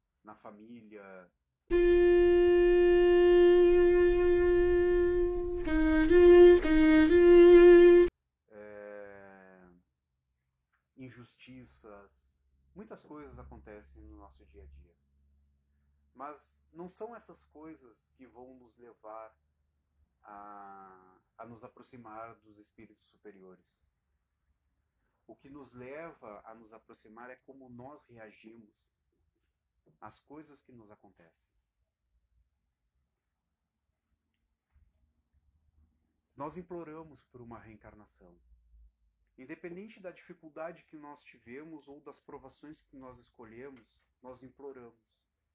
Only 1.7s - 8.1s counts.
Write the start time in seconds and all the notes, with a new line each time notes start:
1.70 F4
5.66 D#4
6.10 F4
6.64 D#4
7.09 F4